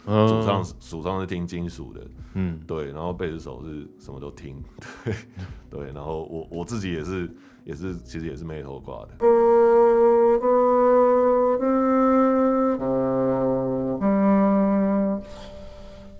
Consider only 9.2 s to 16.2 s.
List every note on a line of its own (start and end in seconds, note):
9.20 10.39 A#3
10.39 11.58 B3
11.58 12.78 C4
12.78 13.98 C3
13.99 15.19 G3